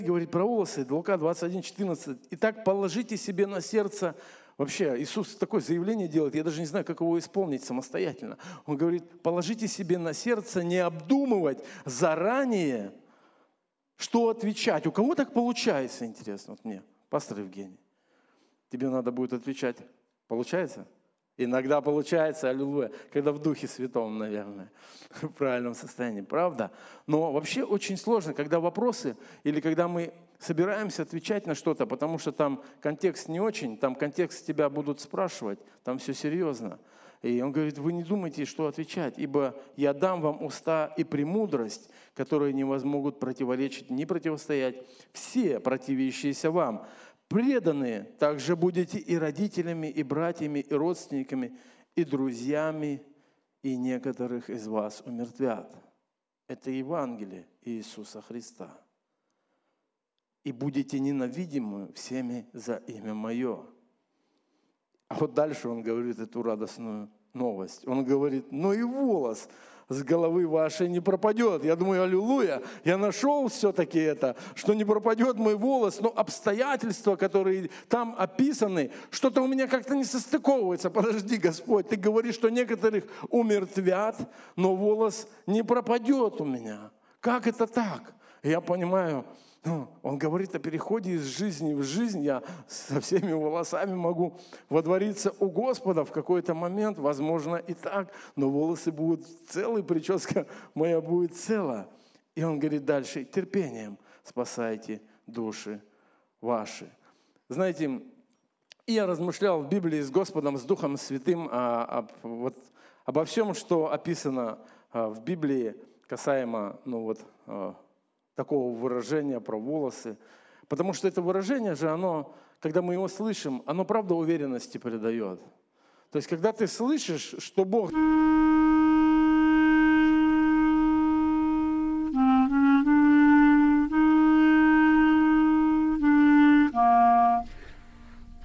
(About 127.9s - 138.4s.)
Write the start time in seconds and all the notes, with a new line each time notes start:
127.90 D#4
132.12 C4
132.47 C#4
132.83 D4
133.88 D#4
135.99 D4
136.72 A#3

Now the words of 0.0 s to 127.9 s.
говорит про волосы, Лука 21, 14. «Итак, положите себе на сердце Вообще, Иисус такое заявление делает, я даже не знаю, как его исполнить самостоятельно. Он говорит, положите себе на сердце не обдумывать заранее, что отвечать. У кого так получается, интересно, вот мне, пастор Евгений. Тебе надо будет отвечать. Получается? Иногда получается, аллилуйя, когда в Духе Святом, наверное, в правильном состоянии, правда? Но вообще очень сложно, когда вопросы или когда мы собираемся отвечать на что-то, потому что там контекст не очень, там контекст тебя будут спрашивать, там все серьезно. И он говорит, вы не думайте, что отвечать, ибо я дам вам уста и премудрость, которые не возмогут противоречить, не противостоять все противящиеся вам. Преданные также будете и родителями, и братьями, и родственниками, и друзьями, и некоторых из вас умертвят. Это Евангелие Иисуса Христа. И будете ненавидимы всеми за имя Мое. А вот дальше он говорит эту радостную новость. Он говорит, ну и волос с головы вашей не пропадет. Я думаю, аллилуйя, я нашел все-таки это, что не пропадет мой волос, но обстоятельства, которые там описаны, что-то у меня как-то не состыковывается. Подожди, Господь, ты говоришь, что некоторых умертвят, но волос не пропадет у меня. Как это так? Я понимаю, он говорит о переходе из жизни в жизнь. Я со всеми волосами могу водвориться у Господа в какой-то момент, возможно, и так, но волосы будут целые, прическа моя будет цела. И он говорит дальше, терпением спасайте души ваши. Знаете, я размышлял в Библии с Господом, с Духом Святым о, об, вот, обо всем, что описано а, в Библии касаемо ну, вот, а, такого выражения про волосы. Потому что это выражение же, оно, когда мы его слышим, оно правда уверенности придает. То есть, когда ты слышишь, что Бог,